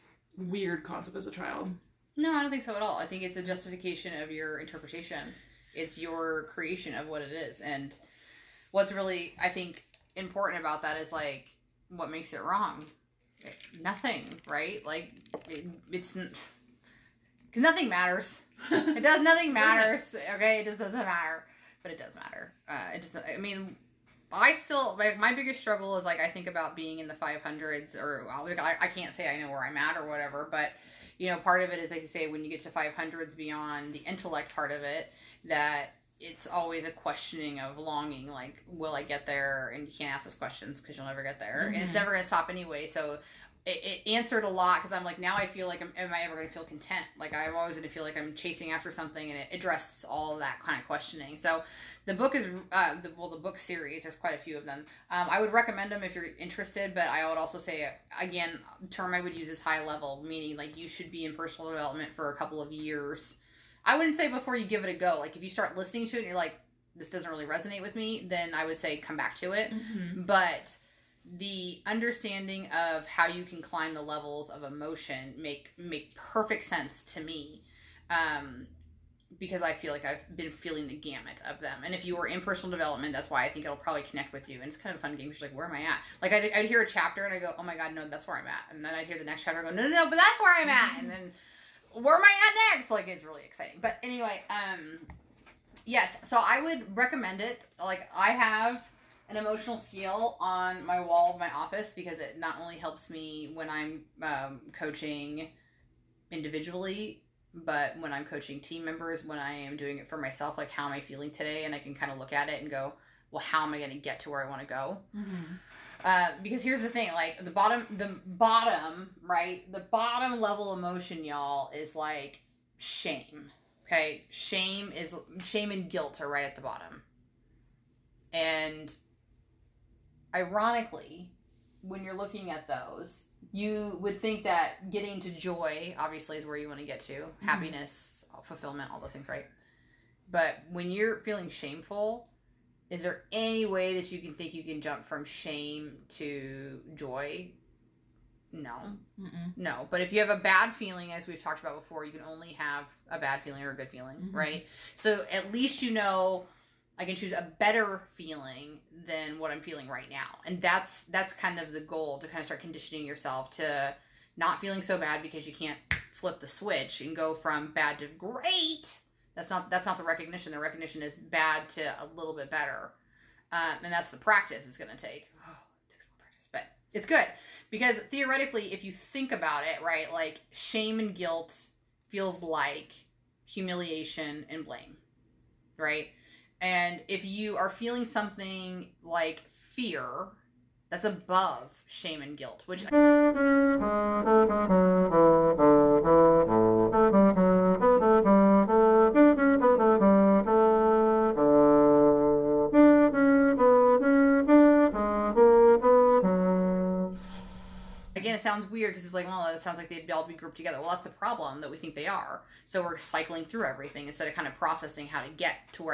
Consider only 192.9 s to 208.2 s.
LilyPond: \new Staff \with { instrumentName = "bassoon" } { \time 4/4 \tempo 4 = 135 d'4 cis'4 gis4 a8 gis8 | fis4 e4 d4 e4 | a,4 a8 g8 fis4 b8 a8 | g4 a4 d'8 cis'8 b8 a8 |
g4 a2 d4~ | d2 d'4 cis'4 | b4 cis'4 d'4 gis4 | ais4 b4 fis2 | }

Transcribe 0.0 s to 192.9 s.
weird concept as a child No, I don't think so at all. I think it's a justification of your interpretation. It's your creation of what it is. And what's really, I think, important about that is like what makes it wrong. Nothing, right? Like it, it's because nothing matters. It does. Nothing matters. Okay, it just doesn't matter. But it does matter. Uh, it doesn't. I mean, I still like my biggest struggle is like I think about being in the 500s or like, I, I can't say I know where I'm at or whatever, but you know, part of it is like you say when you get to 500s beyond the intellect part of it, that it's always a questioning of longing. Like, will I get there? And you can't ask those questions because you'll never get there, and it's Mhm. never going to stop anyway. So it, it answered a lot because I'm like now I feel like I'm, am I ever going to feel content? Like I'm always going to feel like I'm chasing after something, and it addresses all that kind of questioning. So the book is uh, the, well the book series. There's quite a few of them. Um, I would recommend them if you're interested, but I would also say again, the term I would use is high level, meaning like you should be in personal development for a couple of years. I wouldn't say before you give it a go. Like if you start listening to it and you're like, this doesn't really resonate with me, then I would say come back to it mm-hmm. but the understanding of how you can climb the levels of emotion make make perfect sense to me um because I feel like I've been feeling the gamut of them. And if you were in personal development, that's why I think it'll probably connect with you. And it's kind of a fun game. You're like, where am I at? Like, I'd, I'd hear a chapter and I go, oh my God, no, that's where I'm at. And then I'd hear the next chapter and go, no, no, no, but that's where I'm at. And then where am I at next? Like it's really exciting. But anyway, um, yes. So I would recommend it. Like I have an emotional scale on my wall of my office because it not only helps me when I'm um, coaching individually, but when I'm coaching team members, when I am doing it for myself, like how am I feeling today, and I can kind of look at it and go, well, how am I going to get to where I want to go? Mm-hmm. Uh, because here's the thing, like the bottom, the bottom, right? The bottom level emotion, y'all, is like shame. Okay, shame is shame and guilt are right at the bottom. And ironically, when you're looking at those, you would think that getting to joy obviously is where you want to get to, happiness, fulfillment, all those things, right? But when you're feeling shameful, is there any way that you can think you can jump from shame to joy? No. Mm-mm. No. But if you have a bad feeling, as we've talked about before, you can only have a bad feeling or a good feeling, Mhm. right? So at least you know I can choose a better feeling than what I'm feeling right now. And that's that's kind of the goal to kind of start conditioning yourself to not feeling so bad because you can't flip the switch and go from bad to great. That's not that's not the recognition. The recognition is bad to a little bit better. Um, and that's the practice it's going to take. Oh, it takes a lot of practice, but it's good because theoretically, if you think about it, right, like shame and guilt feels like humiliation and blame, right? And if you are feeling something like fear, that's above shame and guilt, which mm-hmm.